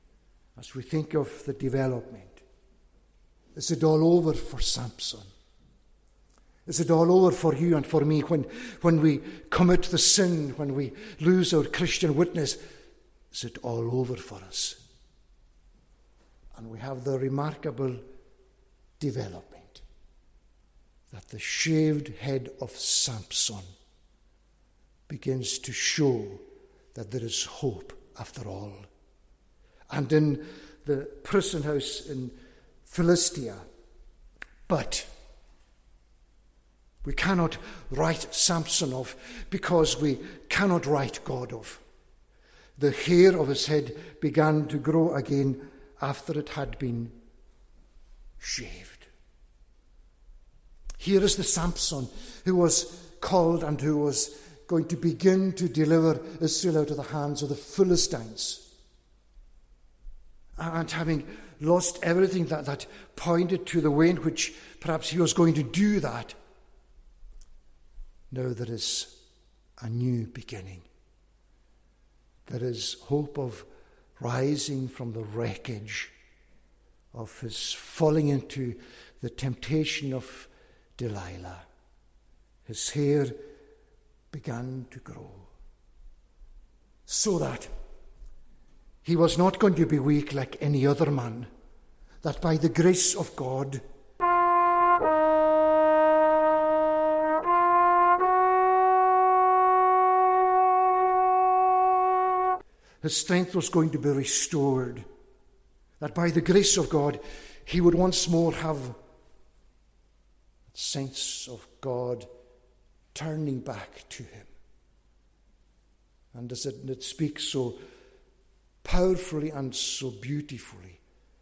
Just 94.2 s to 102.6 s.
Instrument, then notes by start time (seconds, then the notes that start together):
trombone
94.20 F4
95.02 D#4
97.43 F4
98.19 F#4